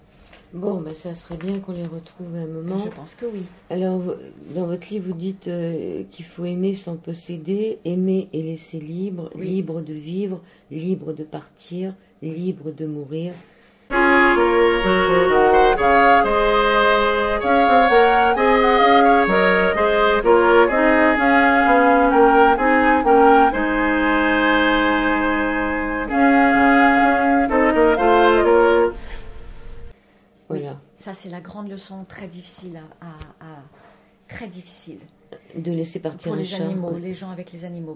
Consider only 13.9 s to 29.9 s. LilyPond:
<<
  \new Staff \with { instrumentName = "flute" } { \time 4/4 \tempo 4 = 128 cis''2. fis''4 | f''4 dis''2~ dis''8 f''8~ | f''8 fis''4 gis''8 fis''8 f''4 dis''8~ | dis''4. cis''4 dis''4 f''8~ |
f''4. g''4 gis''4 g''8~ | g''8 gis''2.~ gis''8~ | gis''2 f''2~ | f''4 dis''4 f''8. dis''16 cis''4 | }
  \new Staff \with { instrumentName = "oboe" } { \time 4/4 gis'4 ais'2~ ais'8 c''8 | cis''4 c''2~ c''8 cis''8~ | cis''4. dis''4. cis''4~ | cis''8 c''4 ais'4 gis'4.~ |
gis'4. ais'4 gis'4 ais'8~ | ais'8 c''2.~ c''8~ | c''2 gis'2~ | gis'4 a'8 ais'8 c''4 ais'4 | }
  \new Staff \with { instrumentName = "clarinet" } { \time 4/4 f'2 fis'2 | gis'1~ | gis'8 ais'4 gis'2 ais'8~ | ais'8 gis'4 f'4 dis'4 cis'8~ |
cis'2~ cis'8 dis'4 cis'8~ | cis'8 dis'2.~ dis'8~ | dis'2 cis'2~ | cis'4 dis'4 f'2 | }
  \new Staff \with { instrumentName = "bassoon" } { \time 4/4 cis'4 ais4 fis8 f8 dis4 | cis4 gis2~ gis8 cis'8 | c'8 ais4 c'4 cis'4 fis8~ | fis8 gis4 ais4 c'4 cis'8~ |
cis'8 b4 ais4 c'4 ais8~ | ais8 gis2.~ gis8~ | gis2 cis'4 cis4 | cis'4 c'8 ais8 a4 ais4 | }
>>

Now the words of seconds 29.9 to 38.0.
Voilà, Ça, c'est la grande leçon très difficile à, à- à- très difficile. de laisser partir pour les animaux, ouais. les gens avec les animaux.